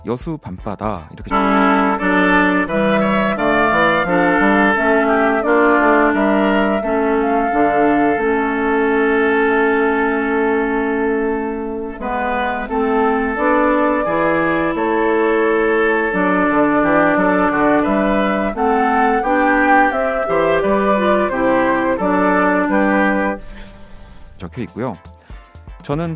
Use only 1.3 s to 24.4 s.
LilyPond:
<<
  \new Staff \with { instrumentName = "flute" } { \time 4/4 \tempo 4 = 87 a'4 d''4 e''4 f''4~ | f''4 e''4 d''4 e''4~ | e''8 f''4. e''2~ | e''1~ |
e''4. d''2 cis''8~ | cis''4. d''2~ d''8 | e''4 fis''4 g''4 e''4 | d''4 c''4 d''4 b'4 | }
  \new Staff \with { instrumentName = "oboe" } { \time 4/4 e'4 a'4 b'8 cis''8 d''4 | a'4. g'8 f'4 ais'4 | a'1~ | a'2.~ a'8 b'8~ |
b'8 a'2 gis'4 a'8~ | a'2~ a'8 g'8 a'8 fis'8 | b'4 a'4 g'4. c''8 | b'4 g'4 a'4 g'4 | }
  \new Staff \with { instrumentName = "clarinet" } { \time 4/4 cis'4 d'4 g4 a4 | d'4 cis'4 d'2 | cis'4 d'4 cis'2~ | cis'2.~ cis'8 b8~ |
b8 c'4 d'4 e'4.~ | e'4. d'2~ d'8~ | d'4 c'4 d'4 c'8 g'8~ | g'8 f'8 e'4 d'2 | }
  \new Staff \with { instrumentName = "bassoon" } { \time 4/4 g4 fis4 e4 d8 e8 | f8 g8 a4 ais8 a8 g4 | a4 d4 a2~ | a2.~ a8 gis8~ |
gis8 a4 b4 e4 a8~ | a4. fis8 d8 e8 fis8 d8 | g4 a4 b4 c'8 e8 | g4 c4 fis4 g4 | }
>>